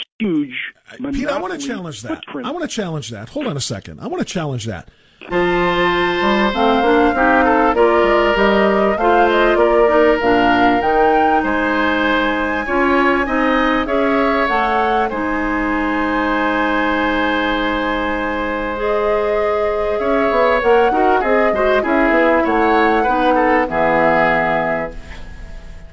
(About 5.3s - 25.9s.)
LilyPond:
<<
  \new Staff \with { instrumentName = "flute" } { \time 4/4 \tempo 4 = 98 a''2 f''2 | d''4 dis''4 f''8 dis''8 d''4 | f''4 g''4 gis''2~ | gis''2 e''4 fis''4 |
gis''1~ | gis''2 dis''2 | e''4 fis''4 dis''4 e''4 | fis''2 e''2 | }
  \new Staff \with { instrumentName = "oboe" } { \time 4/4 c''2. g'8 a'8 | ais'2 c''4 ais'4~ | ais'2 c''2 | cis''4 dis''4 cis''2 |
c''1~ | c''1 | cis''4. ais'8 gis'8 c''8 gis'4 | cis''4 b'8 a'8 gis'2 | }
  \new Staff \with { instrumentName = "clarinet" } { \time 4/4 f'2 c'8 d'8 dis'4 | f'4 g'4 f'4. dis'8 | d'4 dis'2. | f'4 dis'4 gis'4 a'4 |
dis'1~ | dis'2 gis'2~ | gis'4 ais'8 fis'8 gis'8 fis'8 e'4~ | e'4 dis'4 b2 | }
  \new Staff \with { instrumentName = "bassoon" } { \time 4/4 f4. g8 a8 ais8 c'4 | ais8 gis8 g4 a4 ais4 | ais,4 dis4 gis2 | cis'4 c'4 cis'4 a4 |
gis1~ | gis1 | cis'8 b8 ais8 dis'8 c'8 gis8 cis'8 b8 | a4 b4 e2 | }
>>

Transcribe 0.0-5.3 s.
huge. Pete, I want to challenge that. Footprint. I want to challenge that. Hold on a second. I want to challenge that.